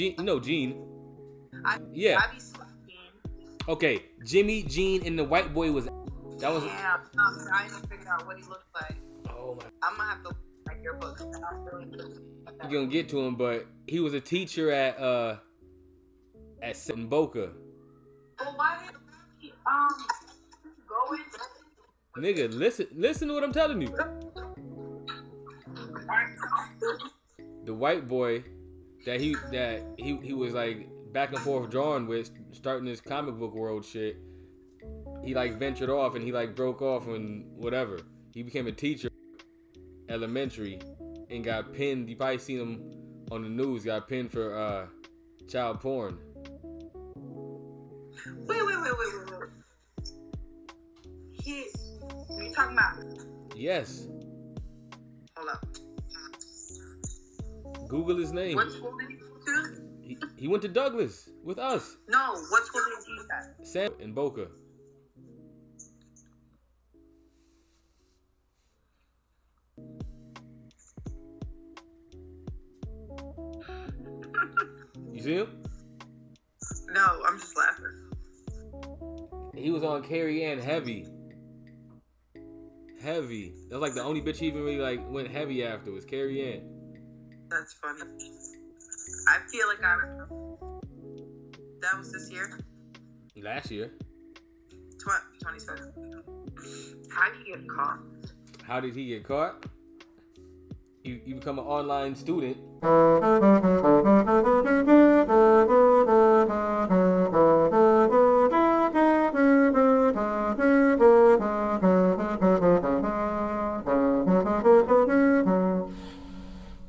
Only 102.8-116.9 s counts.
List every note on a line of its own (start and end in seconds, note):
102.82 103.20 E3
103.20 103.39 A3
103.39 103.60 G3
103.61 103.82 F#3
103.82 104.02 D3
104.03 104.24 G3
104.25 104.42 A3
104.42 104.63 B3
104.63 104.84 C#4
104.86 105.27 D4
105.27 105.66 A3
105.66 106.05 B3
106.05 106.46 A3
106.47 106.88 G#3
106.88 107.29 F#3
107.31 107.70 E3
107.70 108.09 A3
108.09 108.50 B3
108.50 108.91 E4
108.93 109.33 D#4
109.33 109.72 C#4
109.72 110.13 C4
110.14 110.55 G#3
110.57 110.98 C#4
110.98 111.38 A#3
111.38 111.79 G#3
111.81 112.17 F#3
112.17 112.37 G#3
112.40 112.59 F#3
112.59 112.80 F3
112.81 113.01 C#3
113.01 113.83 G#3
113.85 114.25 C#3
114.25 114.43 F#3
114.43 114.62 G#3
114.62 114.83 A#3
114.87 115.06 B3
115.06 115.45 C#4
115.45 115.85 F#3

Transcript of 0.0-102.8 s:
You know Gene. I, Yeah. I. Okay, Jimmy, Gene, and the white boy was. That was. Yeah, I'm trying to figure out what he looked like. Oh my. I'm gonna have to look at your book. and I'm really interested. You gonna get to him, but he was a teacher at uh at Seton Boca. But why did he um go into Nigga, listen, listen to what I'm telling you. The white boy that he that he he was like back and forth drawing with, starting this comic book world shit. He like ventured off and he like broke off and whatever. He became a teacher, elementary, and got pinned. You probably seen him on the news. Got pinned for uh child porn. Wait, wait, wait, wait, wait, wait. He, you talking about? Yes, Hold up. Google his name. What school did he go to? He, he went to Douglas with us, No, what school did he teach at? Sam in Boca. You see him? No, I'm just laughing. He was on Carrie Ann heavy. Heavy. That was like the only bitch he even really like went heavy after was Carrie Ann. That's funny. I feel like I. That was this year, Last year. Tw- 27. How do you get caught? How did he get caught? You, you become an online student,